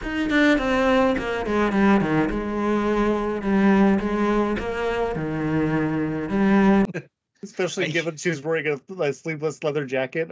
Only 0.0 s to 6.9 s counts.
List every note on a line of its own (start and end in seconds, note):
0.03 0.30 D#4
0.30 0.58 D4
0.58 1.15 C4
1.17 1.46 A#3
1.46 1.72 G#3
1.72 2.00 G3
2.00 2.29 D#3
2.30 3.41 G#3
3.41 3.98 G3
3.99 4.56 G#3
4.58 5.15 A#3
5.15 6.29 D#3
6.29 6.85 G3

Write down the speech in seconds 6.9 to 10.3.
Especially I- given she was wearing a, a sleeveless leather jacket.